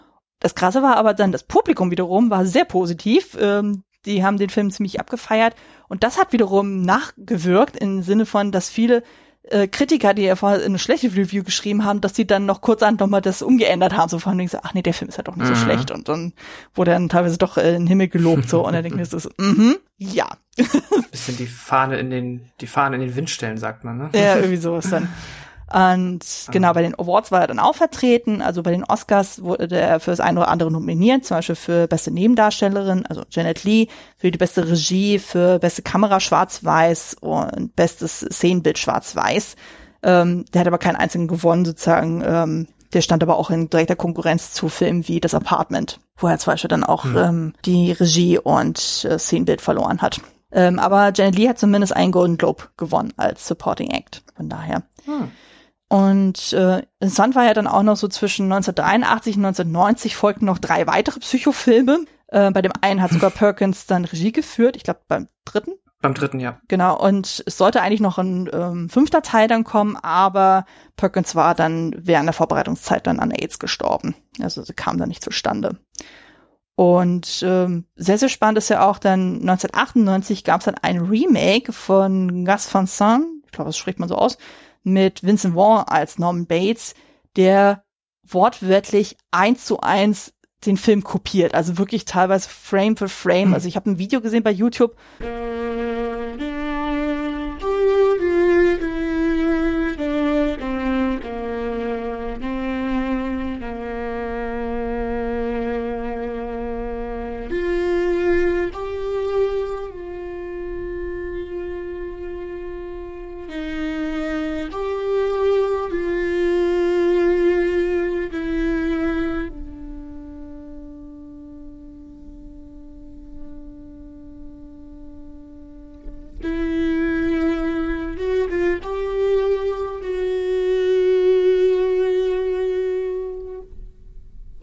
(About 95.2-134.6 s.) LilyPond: \new Staff \with { instrumentName = "viola" } { \time 4/4 \tempo 4 = 50 ais4 d'4 g'8 f'8 e'4 | d'8 c'8 ais4 c'4 ais4~ | ais2~ ais16 f'4 g'8.~ | g'16 f'2. dis'8.~ |
dis'16 g'4 f'2 e'8.~ | e'16 d'2.~ d'8.~ | d'2 e'4. fis'16 f'16 | g'4 fis'2. | }